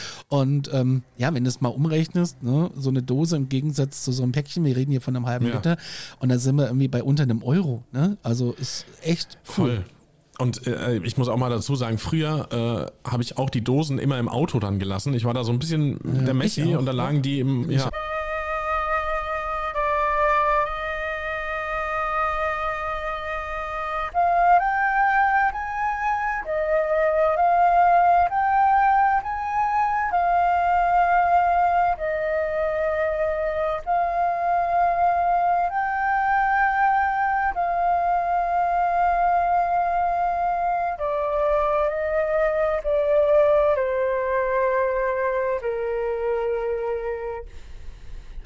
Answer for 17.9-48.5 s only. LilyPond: \new Staff \with { instrumentName = "flute" } { \time 4/4 \tempo 4 = 65 dis''2 d''4 dis''4~ | dis''2~ dis''8. f''8 g''8.~ | g''16 gis''4 dis''4 f''4 g''8.~ | g''16 gis''4 f''2 dis''8.~ |
dis''4~ dis''16 f''2 g''8.~ | g''4~ g''16 f''2~ f''8.~ | f''4 d''4 dis''4 d''4 | c''2 ais'2 | }